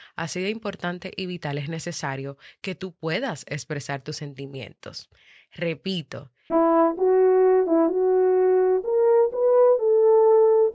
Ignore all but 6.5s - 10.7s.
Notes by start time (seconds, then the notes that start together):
6.50 E4
6.97 F#4
7.66 E4
7.88 F#4
8.84 A#4
9.32 B4
9.78 A4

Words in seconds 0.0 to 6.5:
así de importante y vital es necesario que tú puedas expresar tus sentimientos. Repito,